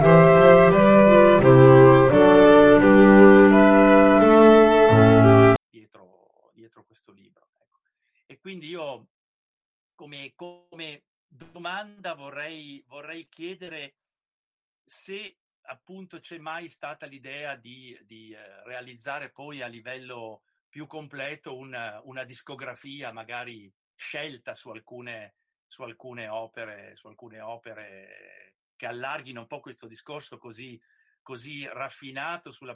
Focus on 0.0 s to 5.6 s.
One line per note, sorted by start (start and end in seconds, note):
0.00 0.37 E3
0.00 1.05 G4
0.00 0.71 C5
0.00 0.70 E5
0.37 0.70 F3
0.70 1.39 G3
0.70 1.41 B4
0.70 1.42 D5
1.06 1.40 F4
1.39 2.08 C3
1.39 2.07 E4
1.39 2.12 G4
1.39 2.09 C5
2.07 2.80 F#3
2.07 4.86 D4
2.07 2.81 A4
2.07 2.79 D5
2.80 4.19 G3
2.80 3.50 G4
2.80 3.50 B4
3.50 4.20 B4
3.50 5.56 E5
4.20 4.90 A3
4.20 5.22 A4
4.89 5.56 A2
4.89 5.56 C#4
5.22 5.56 G4